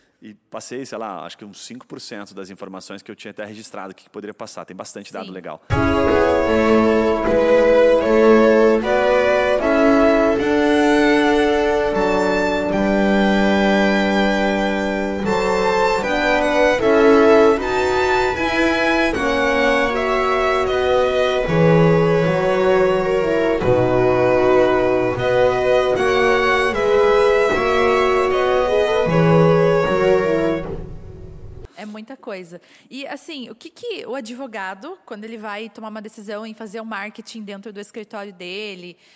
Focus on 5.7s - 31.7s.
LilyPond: <<
  \new Staff \with { instrumentName = "violin" } { \time 4/4 \tempo 4 = 77 cis''2 b'4 cis''4 | d''4 e''4 fis''2 | a''4 g''2.~ | g''16 a''4 g''8 fis''8 e''4 a''8.~ |
a''16 gis''4 fis''4 e''4 dis''8.~ | dis''16 cis''2~ cis''8. b'4~ | b'4 dis''4 fis''4 e''4~ | e''4 dis''4 cis''2 | }
  \new Staff \with { instrumentName = "viola" } { \time 4/4 gis'4 a'4 b'4 a'4 | b'4 a'2.~ | a'4 b'2.~ | b'16 c''4 b'4 a'4 b'8.~ |
b'4~ b'16 cis''2 b'8.~ | b'2~ b'16 ais'8. fis'4~ | fis'4 b'4 cis''4 b'4 | cis''4. b'4. ais'4 | }
  \new Staff \with { instrumentName = "horn" } { \time 4/4 e'1 | fis'4 e'4 d'2~ | d'1~ | d'16 a'4 d'4 e'4 fis'8.~ |
fis'16 e'4 cis'4 fis'4.~ fis'16~ | fis'16 gis'4 fis'4~ fis'16 e'8 dis'4~ | dis'4 fis'2 gis'4 | fis'4. gis'16 a'16 gis'4 fis'8 e'8 | }
  \new Staff \with { instrumentName = "double bass" } { \time 4/4 cis'8 b8 a4 gis4 a4 | b4 cis'4 d'2 | fis4 g2.~ | g16 fis4 b4 cis'4 dis'8.~ |
dis'16 e'4 ais2 b8.~ | b16 e4 fis4.~ fis16 b,4~ | b,4 b4 ais4 gis4 | ais4 b4 e4 fis4 | }
>>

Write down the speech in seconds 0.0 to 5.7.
E passei, sei lá, acho que uns 5% das informações que eu tinha até registrado que poderia passar. Tem bastante dado Sim, legal.